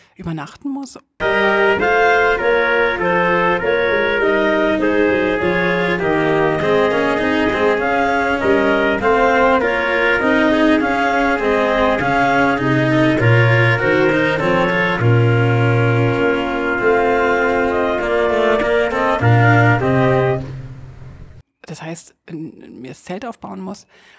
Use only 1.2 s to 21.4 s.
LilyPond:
<<
  \new Staff \with { instrumentName = "clarinet" } { \time 4/4 \tempo 4 = 100 dis''4 f''4 cis''4 c''4 | cis''4 dis''4 c''4 cis''4 | dis''2. f''4 | dis''4 f''4 cis''4 dis''4 |
f''4 dis''4 f''4 dis''4 | cis''4 c''4 cis''4 ais'4~ | ais'2 f''4. dis''8 | d''4. dis''8 f''4 dis''4 | }
  \new Staff \with { instrumentName = "trumpet" } { \time 4/4 ais'4 c''4 ais'4 a'4 | ais'2 gis'2 | g'4 gis'2. | ais'4 c''4 ais'4. gis'8~ |
gis'2.~ gis'8 a'8 | ais'2 a'4 f'4~ | f'1~ | f'4 ais'8 a'8 ais'4 g'4 | }
  \new Staff \with { instrumentName = "cello" } { \time 4/4 g'4 f'2.~ | f'4 dis'2 f'4 | ais4 c'8 cis'8 dis'8 c'8 cis'4~ | cis'4 c'4 f'4 dis'4 |
cis'4 c'4 cis'4 dis'4 | f'4 fis'8 dis'8 c'8 f'8 cis'4~ | cis'2 c'2 | ais8 a8 ais8 c'8 d'4 c'4 | }
  \new Staff \with { instrumentName = "tuba" } { \time 4/4 g4 a4 ais4 f4 | ais8 gis8 g4 gis8 fis8 f4 | dis4 gis8 ais8 c'8 gis8 cis'4 | g4 a4 ais4 c'4 |
cis'4 gis4 cis4 c4 | ais,4 dis4 f4 ais,4~ | ais,4 ais4 a2 | ais2 ais,4 c4 | }
>>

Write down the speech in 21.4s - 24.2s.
Das heißt, mir das Zelt aufbauen muss.